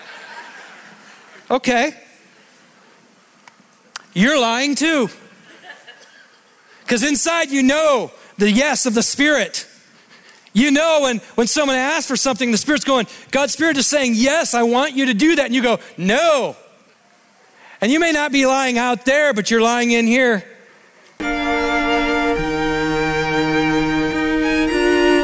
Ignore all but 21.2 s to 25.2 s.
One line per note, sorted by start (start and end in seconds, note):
21.20 22.35 A#3
21.20 22.37 D4
21.20 25.24 A#4
21.20 22.35 F5
22.35 24.10 D#3
22.35 24.69 D#4
22.35 24.36 G5
24.11 24.69 D#4
24.42 24.67 G#5
24.67 25.24 D4
24.67 25.24 F4
24.67 25.24 A#5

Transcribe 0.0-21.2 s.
Okay. You're lying too. Because inside you know the yes of the Spirit. You know when, when someone asks for something, the Spirit's going, God's Spirit is saying, Yes, I want you to do that. And you go, No. And you may not be lying out there, but you're lying in here.